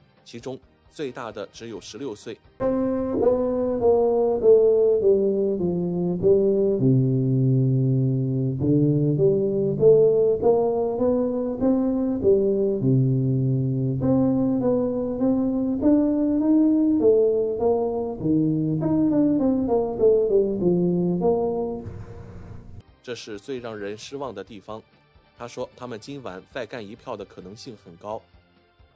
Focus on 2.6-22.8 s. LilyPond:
\new Staff \with { instrumentName = "tuba" } { \time 4/4 \tempo 4 = 100 c'4 b4 ais4 a4 | g4 f4 g4 c4~ | c2 d4 g4 | a4 ais4 b4 c'4 |
g4 c2 c'4 | b4 c'4 d'4 dis'4 | a4 ais4 dis4 dis'8 d'8 | c'8 ais8 a8 g8 f4 ais4 | }